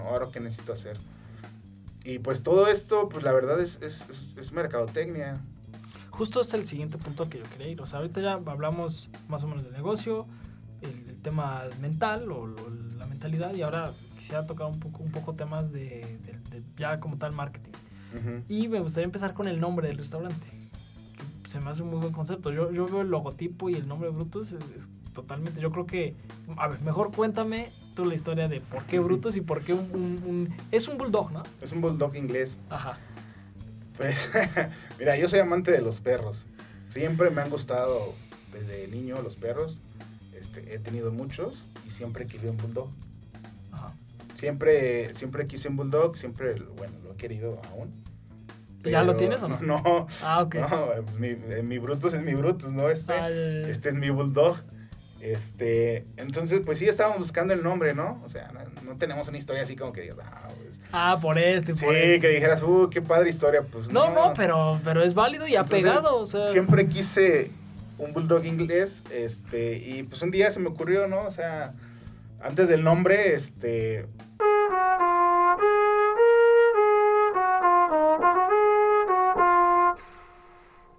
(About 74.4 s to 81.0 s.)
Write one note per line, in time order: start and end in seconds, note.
74.40 74.69 G#4
74.70 74.99 F#4
74.99 75.57 F4
75.58 76.16 G#4
76.16 76.74 A#4
76.74 77.32 G#4
77.34 77.61 F#4
77.61 77.89 F4
77.89 78.18 D#4
78.21 78.35 F4
78.35 78.49 F#4
78.49 79.07 G#4
79.07 79.36 F#4
79.37 79.96 F4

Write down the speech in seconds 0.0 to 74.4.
Ahora qué necesito hacer. Y pues todo esto, pues la verdad es, es, es, mercadotecnia. Justo es el siguiente punto que yo quería ir. O sea, ahorita ya hablamos más o menos de negocio, el, tema mental o, la mentalidad, y ahora quisiera tocar un poco, un poco temas de, ya como tal marketing. Y me gustaría empezar con el nombre del restaurante se me hace un muy buen concepto. Yo, yo veo el logotipo y el nombre Brutus es, totalmente. Yo creo que. A ver, mejor cuéntame tú la historia de por qué Brutus y por qué un, Es un bulldog, ¿no? Es un bulldog inglés. Ajá. Pues, mira, yo soy amante de los perros. Siempre me han gustado desde niño los perros. Este, he tenido muchos y siempre quise un bulldog. Ajá. Siempre, siempre quise un bulldog, siempre, bueno, lo he querido aún ¿Ya lo tienes o no? No. Ah, ok. No, mi, mi Brutus es mi Brutus, ¿no? Este, ah, este es mi Bulldog. Este, entonces, pues sí, estábamos buscando el nombre, ¿no? O sea, no, tenemos una historia así como que digas, ah, pues, ah por este, sí, que dijeras, uh, qué padre historia, pues no. No, no, pero, pero es válido y apegado, o sea. Siempre quise un bulldog inglés, este, y pues un día se me ocurrió, ¿no? O sea, antes del nombre, este,